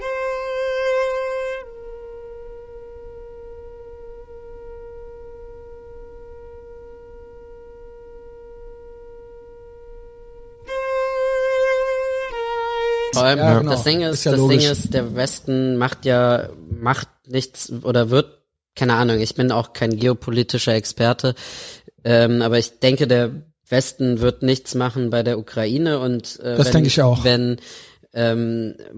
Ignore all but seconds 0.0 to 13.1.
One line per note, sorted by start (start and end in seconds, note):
0.00 1.62 C5
1.62 10.66 A#4
10.67 12.30 C5
12.30 13.12 A#4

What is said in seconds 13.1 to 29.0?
Vor allem, Ja, genau. das Ding ist, ja das logisch. Ding ist, der Westen macht ja, macht nichts oder wird, keine Ahnung, ich bin auch kein geopolitischer Experte, ähm, aber ich denke, der Westen wird nichts machen bei der Ukraine und äh, Das wenn, denke ich auch. wenn ähm,